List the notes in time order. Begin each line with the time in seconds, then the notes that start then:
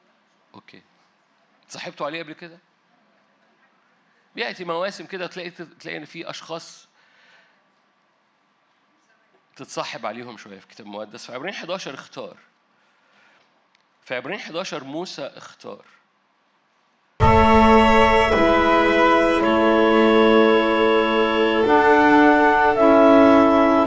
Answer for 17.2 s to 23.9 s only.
17.20 A3 A4 C#5 E5
18.31 G#3 E4 B4
19.41 A3 A4 C#5
21.63 D4 F#5
22.75 C#4 E4 E5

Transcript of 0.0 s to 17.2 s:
أوكي. صاحبتوا عليه قبل كده؟ بيأتي مواسم كده تلاقي تلاقي إن في أشخاص تتصاحب عليهم شوية في كتاب المقدس. في عبرانيين 11 اختار. في عبرانيين 11 موسى اختار.